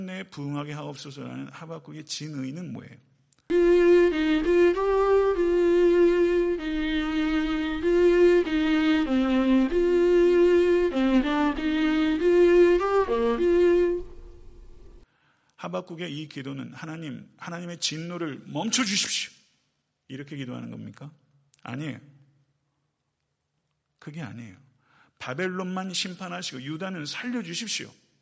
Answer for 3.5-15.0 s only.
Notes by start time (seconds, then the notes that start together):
3.50 F4
4.11 D#4
4.44 F4
4.74 G4
5.35 F4
6.58 D#4
7.82 F4
8.45 D#4
9.06 C4
9.71 F4
10.91 C4
11.23 D4
11.57 D#4
12.19 F4
12.79 G4
13.07 A#3
13.38 F4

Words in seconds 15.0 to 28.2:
하박국의 이 기도는 하나님, 하나님의 진노를 멈춰 주십시오. 이렇게 기도하는 겁니까? 아니에요. 그게 아니에요. 바벨론만 심판하시고 유다는 살려주십시오.